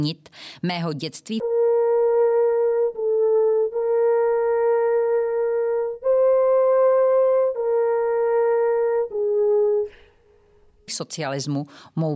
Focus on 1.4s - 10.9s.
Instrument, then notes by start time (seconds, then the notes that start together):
horn
1.40 A#4
2.95 A4
3.71 A#4
6.02 C5
7.55 A#4
9.11 G#4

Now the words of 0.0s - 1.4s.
nit mého dětství